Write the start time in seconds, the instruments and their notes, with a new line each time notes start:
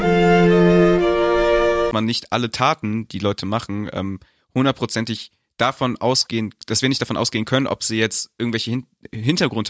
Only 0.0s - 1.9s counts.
0.00 cello F3, viola F4, violin A4 F5
0.50 violin D#5
0.99 cello A#3, violin A#4 D5